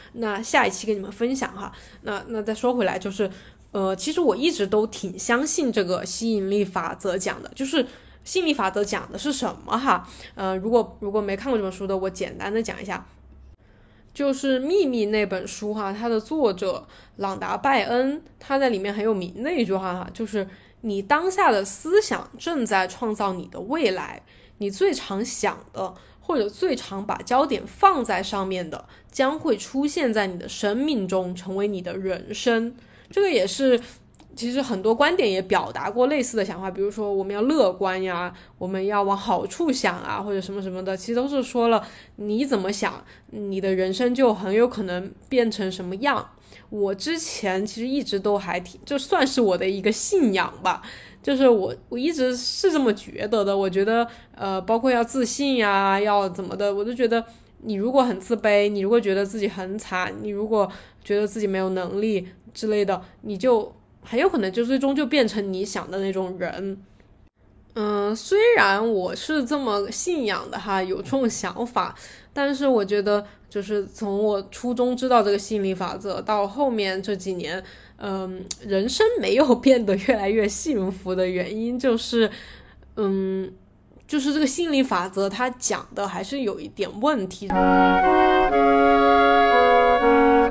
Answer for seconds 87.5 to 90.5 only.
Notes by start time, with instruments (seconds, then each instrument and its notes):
87.50 bassoon F#3, clarinet C#4, oboe A#4, flute F#5
87.99 bassoon D#4, clarinet F#4, oboe C5
88.48 bassoon C#4, clarinet G#4, oboe C#5, flute F5
89.50 bassoon B3
89.98 bassoon A#3, clarinet C#4, flute F#5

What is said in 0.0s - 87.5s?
那下一期跟你们分享哈。那那再说回来，就是呃，其实我一直都挺相信这个吸引力法则讲的，就是吸引力法则讲的是什么哈？呃，如果如果没看过这本书的，我简单的讲一下。就是《秘密》那本书哈，它的作者朗达·拜恩，他在里面很有名的一句话哈，就是你当下的思想正在创造你的未来，你最常想的或者最常把焦点放在上面的，将会出现在你的生命中，成为你的人生。这个也是。其实很多观点也表达过类似的想法，比如说我们要乐观呀，我们要往好处想啊，或者什么什么的，其实都是说了你怎么想，你的人生就很有可能变成什么样。我之前其实一直都还挺，就算是我的一个信仰吧。就是我我一直是这么觉得的。我觉得，呃，包括要自信呀，要怎么的，我都觉得，你如果很自卑，你如果觉得自己很惨，你如果觉得自己没有能力之类的，你就很有可能就最终就变成你想的那种人。嗯，虽然我是这么信仰的哈，有这种想法，但是我觉得，就是从我初中知道这个心理法则到后面这几年，嗯，人生没有变得越来越幸福的原因，就是，嗯，就是这个心理法则它讲的还是有一点问题。